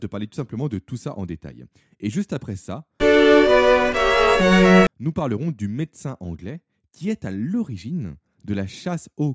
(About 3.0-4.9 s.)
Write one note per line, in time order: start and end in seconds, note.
3.00 3.46 D4
3.00 3.93 F#4
3.00 3.47 A4
3.00 3.93 D5
3.46 3.92 B3
3.46 3.94 B4
3.92 4.39 A#3
3.92 4.14 G4
3.92 4.87 C#5
3.92 4.40 E5
4.14 4.38 G#4
4.39 4.86 F#3
4.39 4.87 A#4
4.39 4.64 F#5
4.64 4.87 E5